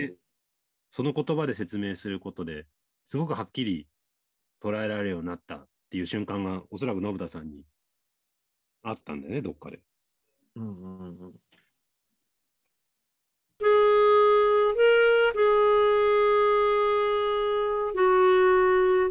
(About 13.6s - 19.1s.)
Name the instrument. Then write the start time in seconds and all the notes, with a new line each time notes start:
clarinet
13.60 G#4
14.74 A#4
15.34 G#4
17.94 F#4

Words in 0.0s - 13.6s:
でその言葉で説明することですごくはっきり捉えられるようになったっていう瞬間がおそらく信田さんにあったんだよね、どっかで。うんうんうん。